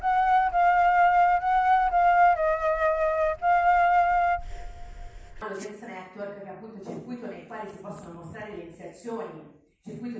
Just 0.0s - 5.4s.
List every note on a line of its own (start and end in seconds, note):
0.00 0.50 F#5
0.51 1.39 F5
1.40 1.90 F#5
1.90 2.35 F5
2.35 3.36 D#5
3.41 4.41 F5